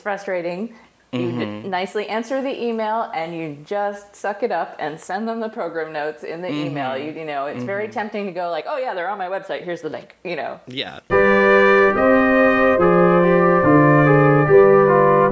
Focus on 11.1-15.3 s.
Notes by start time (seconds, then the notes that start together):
11.10 G3 G4 B4 D5
11.95 C4 C5 D#5
12.77 F3 G#4 D5
13.22 G4
13.63 D3 F4
14.05 G#4
14.46 G3 G4 B4
14.87 F4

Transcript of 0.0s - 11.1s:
frustrating. You mm-hmm. d- nicely answer the email and you just suck it up and send them the program notes in the mm-hmm. email. You, you know, it's very tempting to go like, "Oh yeah, they're on my website. Here's the link." You know, Yeah.